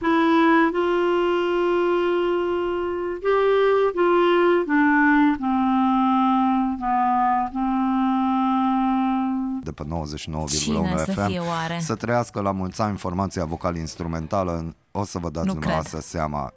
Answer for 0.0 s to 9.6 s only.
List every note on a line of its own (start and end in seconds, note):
0.01 0.71 E4
0.71 3.21 F4
3.21 3.93 G4
3.94 4.65 F4
4.65 5.36 D4
5.39 6.78 C4
6.78 7.49 B3
7.52 9.63 C4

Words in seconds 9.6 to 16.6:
de pe 99,1 Cine să FM. fie oare? Să trăiască la mulți ani formația vocal-instrumentală, o să vă dați Nu dumneavoastră seama